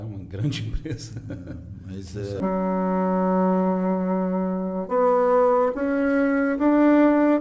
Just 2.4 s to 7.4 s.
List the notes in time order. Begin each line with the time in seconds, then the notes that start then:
2.40 F#3
4.88 B3
5.74 C#4
6.58 D4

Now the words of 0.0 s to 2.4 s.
uma grande empresa. É, mas, é,